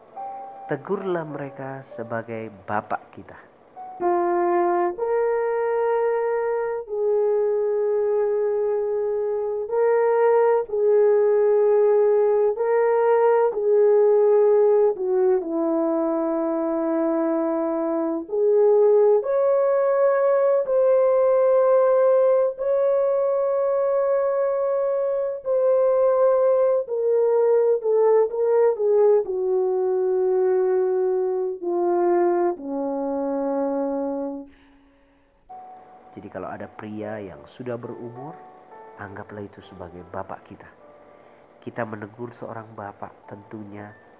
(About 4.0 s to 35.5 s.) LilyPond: \new Staff \with { instrumentName = "horn" } { \time 4/4 \tempo 4 = 63 f'4 ais'2 gis'4~ | gis'2 ais'4 gis'4~ | gis'4 ais'4 gis'4. fis'8 | e'2. gis'4 |
cis''4. c''2 cis''8~ | cis''2~ cis''8 c''4. | ais'4 a'8 ais'8 gis'8 fis'4.~ | fis'4 f'4 cis'2 | }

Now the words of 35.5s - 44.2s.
Jadi kalau ada pria yang sudah berumur, anggaplah itu sebagai bapak kita. Kita menegur seorang bapak, tentunya